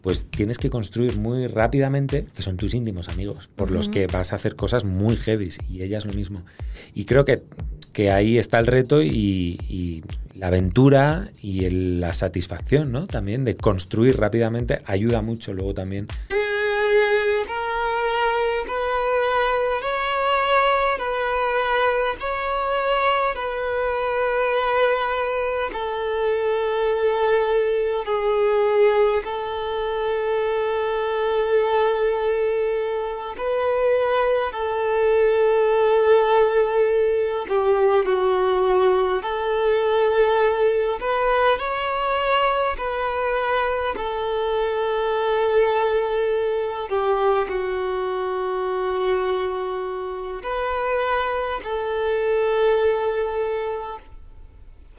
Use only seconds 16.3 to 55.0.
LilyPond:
\new Staff \with { instrumentName = "violin" } { \time 4/4 \tempo 4 = 51 gis'4 ais'4 b'4 cis''4 | b'4 cis''4 b'2 | a'2 gis'4 a'4~ | a'2~ a'8 b'4 a'8~ |
a'2 g'8 fis'4 a'8~ | a'4 b'8 cis''4 b'4 a'8~ | a'2 g'8 fis'4.~ | fis'4 b'4 a'2 | }